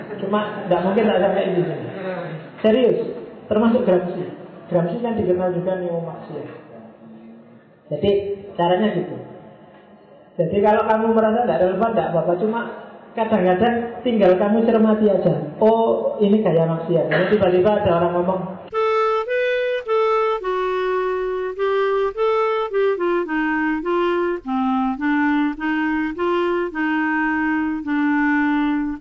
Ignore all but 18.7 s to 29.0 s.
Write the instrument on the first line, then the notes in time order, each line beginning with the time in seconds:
clarinet
18.72 A4
19.26 B4
19.86 A4
20.40 F#4
21.56 G4
22.14 A4
22.71 G4
22.97 F4
23.25 D#4
23.81 F4
24.44 C4
24.97 D4
25.57 D#4
26.15 F4
26.71 D#4
27.83 D4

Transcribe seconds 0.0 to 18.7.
Cuma nggak mungkin tak sampai ini. Serius, termasuk Gramsci. Gramsci kan dikenal juga neomarxian. Jadi caranya gitu. Jadi kalau kamu merasa tidak relevan, tidak apa-apa. Cuma kadang-kadang tinggal kamu cermati aja. Oh, ini gaya maksiat. Jadi tiba-tiba ada orang ngomong,